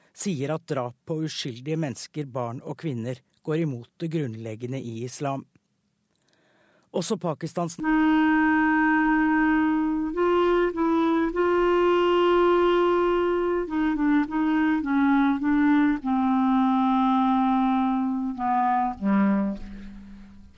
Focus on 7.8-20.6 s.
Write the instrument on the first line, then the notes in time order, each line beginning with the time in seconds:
clarinet
7.80 D#4
10.13 F4
10.73 E4
11.33 F4
13.67 D#4
13.95 D4
14.28 D#4
14.81 C#4
15.39 D4
16.03 C4
18.35 B3
18.98 G3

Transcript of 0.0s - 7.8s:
sier at drap på uskyldige mennesker, barn og kvinner går imot det grunnleggende i islam. Også Pakistans